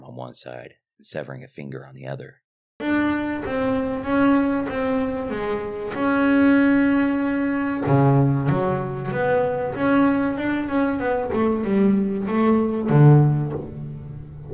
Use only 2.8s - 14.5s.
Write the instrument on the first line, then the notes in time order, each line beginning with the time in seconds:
double bass
2.80 D4
3.45 C4
4.03 C#4
4.69 C4
5.30 G#3
5.93 C#4
7.86 C#3
8.49 F#3
9.11 B3
9.74 C#4
10.37 D4
10.68 C#4
10.98 B3
11.32 A3
11.64 G3
12.27 A3
12.89 D3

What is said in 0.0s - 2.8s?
on one side and severing a finger on the other.